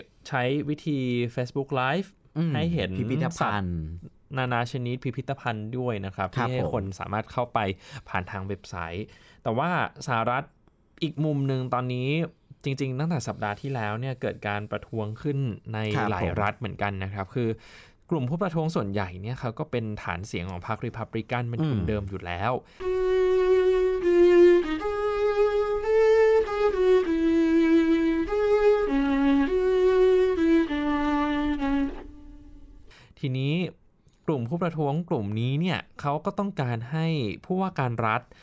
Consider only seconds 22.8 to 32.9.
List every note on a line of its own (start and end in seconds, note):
22.80 24.01 F#4
24.02 24.62 F4
24.64 24.79 D#4
24.79 25.83 G#4
25.83 26.44 A4
26.46 26.73 G#4
26.73 27.03 F#4
27.05 28.27 E4
28.27 28.87 G#4
28.87 29.47 C#4
29.47 30.36 F#4
30.36 30.67 E4
30.68 31.58 D4
31.58 31.88 C#4